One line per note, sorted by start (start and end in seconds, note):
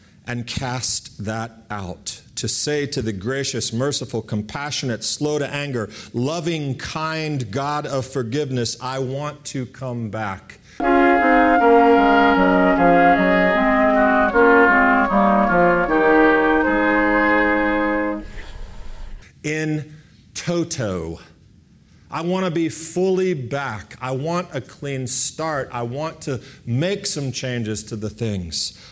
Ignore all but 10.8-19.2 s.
10.80 11.19 C#4
10.80 11.18 F4
10.80 11.59 G#4
10.80 12.36 F5
11.18 11.59 C4
11.18 11.57 D#4
11.57 11.96 A#3
11.57 13.52 C#4
11.57 12.76 A#4
11.96 12.35 G#3
12.35 12.74 F#3
12.35 12.76 D#5
12.76 13.16 F3
12.76 13.93 G#4
12.76 13.15 F5
13.15 13.54 F#3
13.15 14.27 D#5
13.52 14.32 G#3
13.52 14.30 C4
13.94 14.32 F#4
14.27 14.68 A#3
14.27 14.68 C#4
14.27 15.08 F4
14.27 16.61 C#5
14.68 15.07 G#3
14.68 15.07 C4
15.08 15.49 G3
15.08 15.88 A#3
15.08 15.47 D#4
15.47 15.87 F3
15.47 15.86 F4
15.87 16.65 D#3
15.87 18.21 D#4
15.87 16.64 G4
16.62 18.22 G#3
16.62 18.20 G#4
16.62 18.18 C5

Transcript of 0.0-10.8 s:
and cast that out. To say to the gracious, merciful, compassionate, slow to anger, loving, kind God of forgiveness, I want to come back